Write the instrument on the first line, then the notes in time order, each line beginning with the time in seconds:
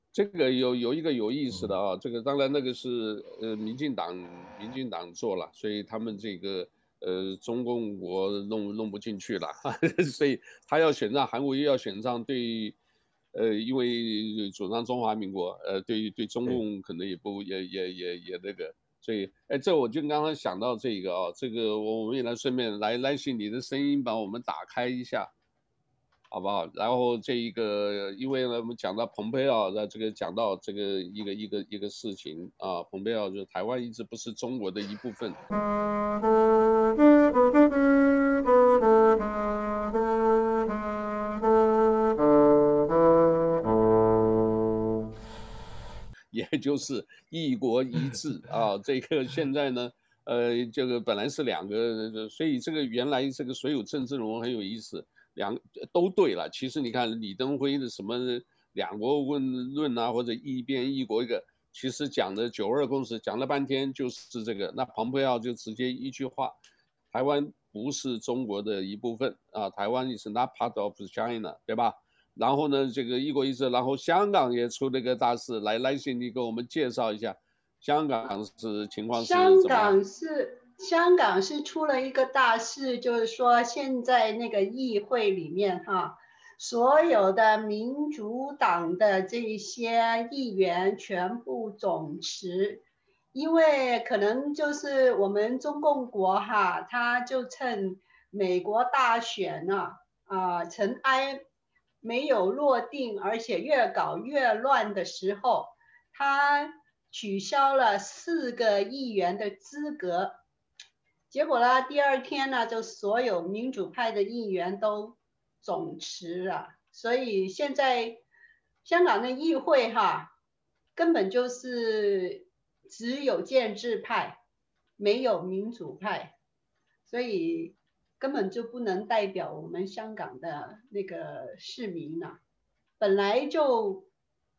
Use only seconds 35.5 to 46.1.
bassoon
35.50 G#3
36.20 A3
36.96 D4
37.32 B3
37.52 D4
37.69 C#4
38.44 B3
38.79 A3
39.18 G#3
39.92 A3
40.67 G#3
41.41 A3
42.16 D3
42.87 E3
43.62 A2